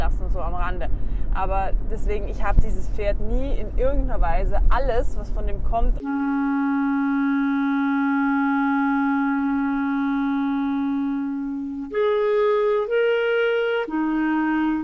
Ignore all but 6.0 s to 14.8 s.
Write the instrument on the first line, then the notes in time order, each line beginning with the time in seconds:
clarinet
6.00 C#4
11.91 G#4
12.87 A#4
13.87 D#4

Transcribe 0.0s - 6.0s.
Das nur so am Rande. Aber deswegen, ich habe dieses Pferd nie in irgendeiner Weise alles, was von dem kommt,